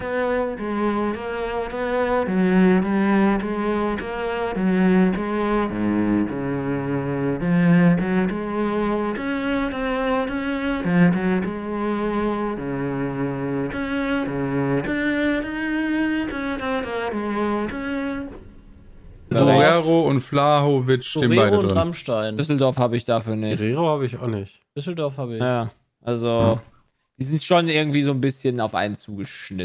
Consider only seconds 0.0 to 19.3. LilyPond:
\new Staff \with { instrumentName = "cello" } { \time 4/4 \tempo 4 = 105 b4 gis4 ais4 b4 | fis4 g4 gis4 ais4 | fis4 gis4 gis,4 cis4~ | cis4 f4 fis8 gis4. |
cis'4 c'4 cis'4 f8 fis8 | gis2 cis2 | cis'4 cis4 d'4 dis'4~ | dis'8 cis'8 c'8 ais8 gis4 cis'4 | }